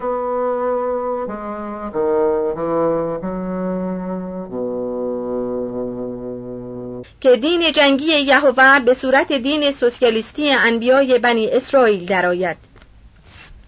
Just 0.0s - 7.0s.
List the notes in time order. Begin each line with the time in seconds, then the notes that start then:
0.00 B3
1.27 G#3
1.92 D#3
2.54 E3
3.21 F#3
4.48 B2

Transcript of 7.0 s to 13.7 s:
که دین جنگی یهوه به صورت دین سوسیالیستی انبیای بنی اسرائیل درآید.